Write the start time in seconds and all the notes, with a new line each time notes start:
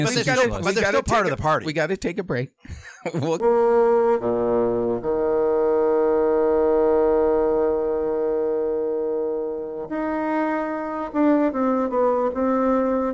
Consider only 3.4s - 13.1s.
3.40 A#3
4.19 A#2
5.02 D#3
9.89 D#4
11.13 D4
11.52 C4
11.90 B3
12.34 C4